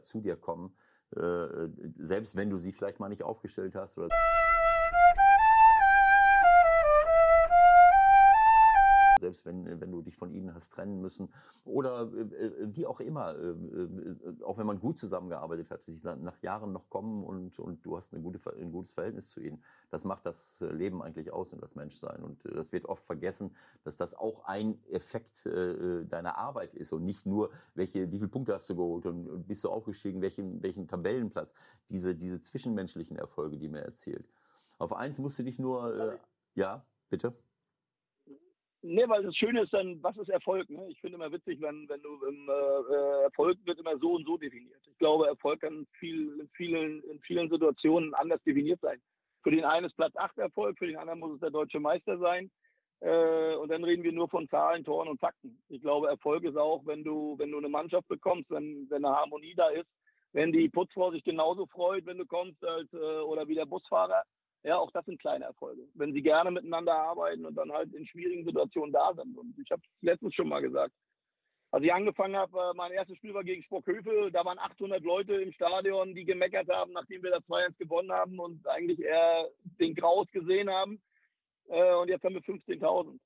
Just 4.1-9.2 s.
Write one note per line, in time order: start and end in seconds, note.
4.10 4.91 E5
4.91 5.13 F5
5.17 5.37 G5
5.37 5.80 A5
5.80 6.43 G5
6.43 6.63 F5
6.63 6.83 E5
6.83 7.04 D5
7.05 7.47 E5
7.49 7.91 F5
7.91 8.33 G5
8.33 8.75 A5
8.75 9.17 G5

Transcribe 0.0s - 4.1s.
zu dir kommen, äh, selbst wenn du sie vielleicht mal nicht aufgestellt hast oder